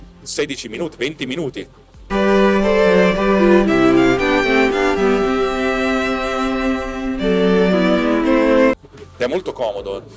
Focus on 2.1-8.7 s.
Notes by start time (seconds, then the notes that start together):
2.10 G3 G4 B4 D5
2.62 A4 C5
2.85 F#3
3.15 G3 G4 B4
3.38 F4
3.64 C3 E4 G4 E5
3.96 F5
4.18 B3 D4 G5
4.43 A3 C4
4.71 B3 D4 F5
4.95 G3 B3 E5
5.23 C4
7.18 F#3 A4 D5
7.70 B3 E4
7.98 G#3
8.22 A3 C4 C5